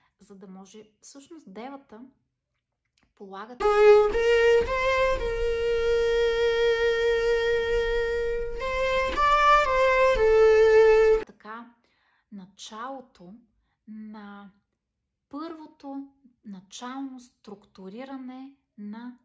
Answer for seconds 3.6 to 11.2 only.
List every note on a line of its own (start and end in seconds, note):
3.60 4.10 G#4
4.13 4.66 A#4
4.66 5.19 C5
5.19 8.60 A#4
8.60 9.13 C5
9.16 9.65 D5
9.65 10.16 C5
10.16 11.21 A4